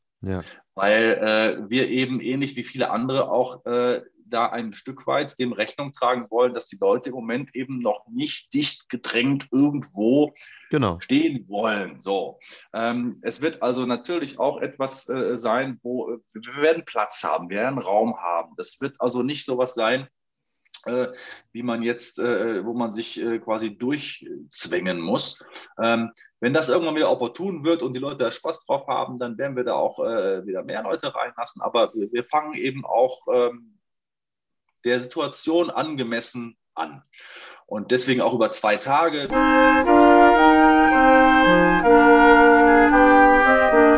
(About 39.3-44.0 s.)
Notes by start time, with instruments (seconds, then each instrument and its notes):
39.30 bassoon C4, clarinet D#4, oboe C5, flute G#5
39.83 bassoon D4, clarinet F4, oboe A#4, flute F5
40.34 bassoon D#4, clarinet D#4, flute G5
40.90 bassoon C4, oboe C5
41.43 bassoon F3, flute G#5
41.81 bassoon A#3, clarinet D4, oboe A#4, flute F5
42.66 oboe G#4
42.90 bassoon B3, oboe G4, flute G5
43.43 clarinet C4, bassoon C4, flute D#5
43.71 bassoon A#3, clarinet D4